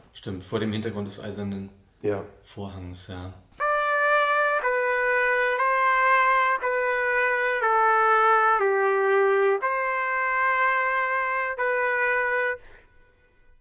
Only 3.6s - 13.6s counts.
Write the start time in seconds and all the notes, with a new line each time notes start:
3.60 D5
4.62 B4
5.57 C5
6.62 B4
7.61 A4
8.60 G4
9.61 C5
11.57 B4